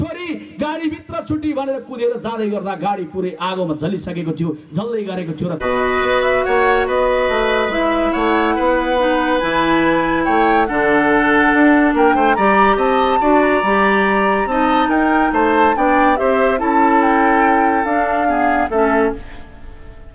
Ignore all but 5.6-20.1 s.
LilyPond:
<<
  \new Staff \with { instrumentName = "flute" } { \time 4/4 \tempo 4 = 142 dis''4. e''8 fis''4 dis''4~ | dis''4 e''4 fis''2~ | fis''4 gis''2 g''4 | fis''2. g''4 |
ais''4 a''4. ais''4.~ | ais''4 a''4 g''4 a''4 | g''4 e''4 a''4 g''4~ | g''4 f''2 e''4 | }
  \new Staff \with { instrumentName = "oboe" } { \time 4/4 b'2 cis''4 b'4~ | b'2 cis''4 b'4~ | b'2. cis''4 | a'2. ais'8 c''8 |
d''4 dis''4 d''2~ | d''4 dis''4 ais'4 c''4 | d''4 c''4 a'2~ | a'2 gis'4 a'4 | }
  \new Staff \with { instrumentName = "clarinet" } { \time 4/4 fis'1~ | fis'4 e'2. | dis'4 e'2. | d'1 |
g'2 fis'4 g'4~ | g'4 dis'2. | d'4 g'4 e'2~ | e'4 d'4 b4 cis'4 | }
  \new Staff \with { instrumentName = "bassoon" } { \time 4/4 b,4 b4 ais4 b4 | a4 gis4 a4 b4~ | b4 e2 a4 | d2 d'4 ais8 a8 |
g4 c'4 d'4 g4~ | g4 c'4 dis'4 a4 | b4 c'4 cis'2~ | cis'4 d'2 a4 | }
>>